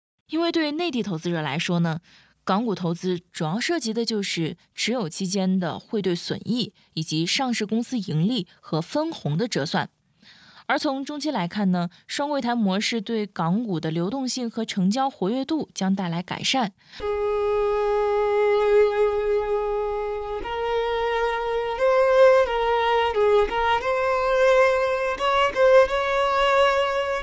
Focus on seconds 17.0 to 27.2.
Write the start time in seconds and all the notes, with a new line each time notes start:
17.00 G#4
20.42 A#4
21.78 C5
22.46 A#4
23.14 G#4
23.49 A#4
23.81 C5
25.18 C#5
25.54 C5
25.88 C#5